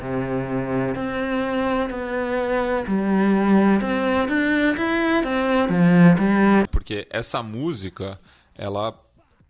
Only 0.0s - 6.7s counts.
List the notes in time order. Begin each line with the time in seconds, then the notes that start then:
0.00 C3
0.95 C4
1.90 B3
2.87 G3
3.81 C4
4.28 D4
4.77 E4
5.23 C4
5.68 F3
6.18 G3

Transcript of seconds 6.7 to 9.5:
Porque essa música, ela